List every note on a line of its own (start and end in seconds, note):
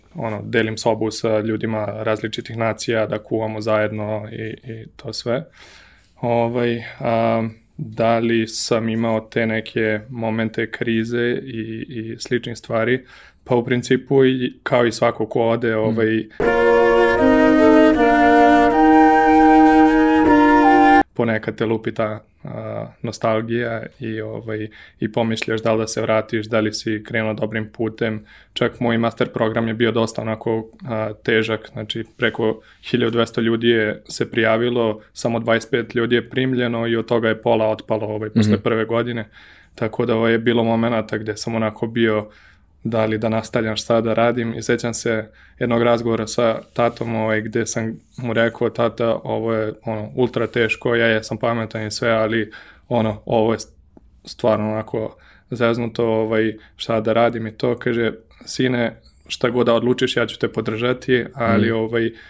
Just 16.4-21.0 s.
16.40 17.17 A#3
16.40 17.18 F4
16.40 17.56 A#4
16.40 17.16 C#5
17.16 17.95 C4
17.16 17.94 D#4
17.16 17.93 D#5
17.56 17.94 A4
17.94 18.70 A#3
17.94 18.71 D4
17.94 21.02 A#4
17.94 18.72 F5
18.70 20.24 D#4
18.70 19.87 G5
19.87 20.25 G#5
20.25 21.02 D4
20.25 21.02 F4
20.25 20.63 A#5
20.63 21.02 G5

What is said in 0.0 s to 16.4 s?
ono, delim sobu sa ljudima različitih nacija, da kuvamo zajedno i, i to sve. Ovaj, a, da li sam imao te neke momente krize i, i sličnih stvari, pa u principu i, kao i svako ko ode, ovaj, mm.